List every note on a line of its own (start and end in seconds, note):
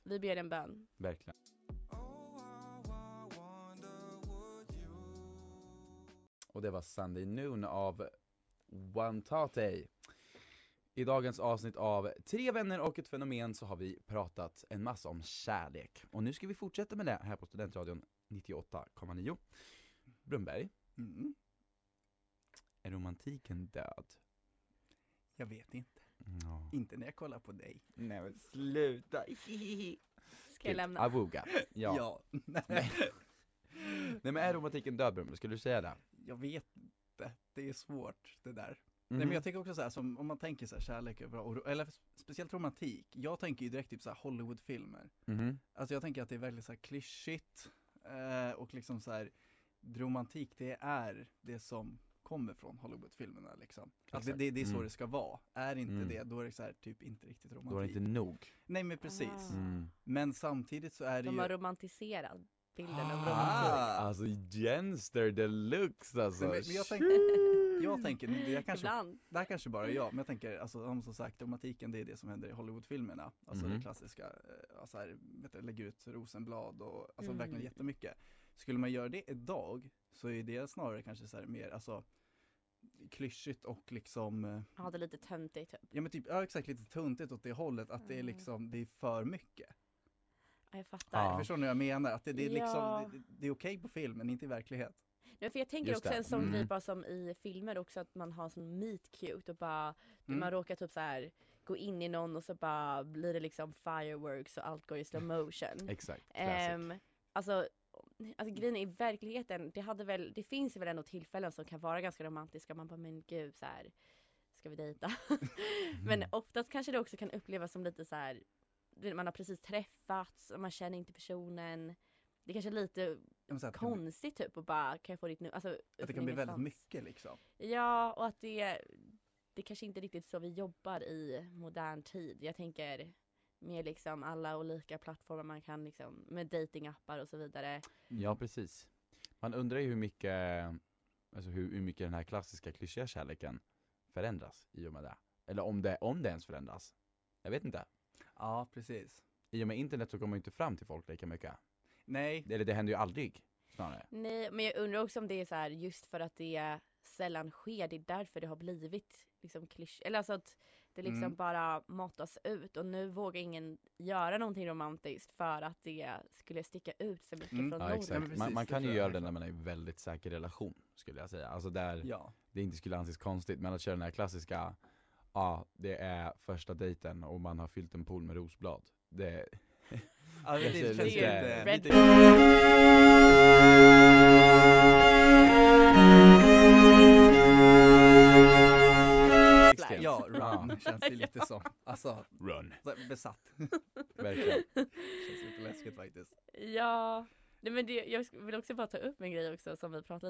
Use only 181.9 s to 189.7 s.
181.90 182.36 G#3
181.90 182.35 C4
181.90 185.47 G#4
181.90 182.37 D#5
182.35 186.38 C#4
182.35 183.29 C#4
182.35 185.93 F5
183.30 184.99 C#3
184.99 185.46 C#4
185.47 185.93 A#3
185.47 186.40 A#4
185.93 186.40 F#3
185.93 187.31 D#5
186.39 187.31 G#3
186.39 187.29 C4
186.39 189.72 G#4
187.29 189.27 C#3
187.29 189.71 C#4
187.29 189.29 F5
189.27 189.72 C#4
189.27 189.72 E5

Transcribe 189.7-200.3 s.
extremt. ja, run Ja. känns det lite som. Alltså, run. besatt. Verkligen. Känns lite läskigt faktiskt. Ja, nej men det, jag vill också bara ta upp en grej också som vi pratade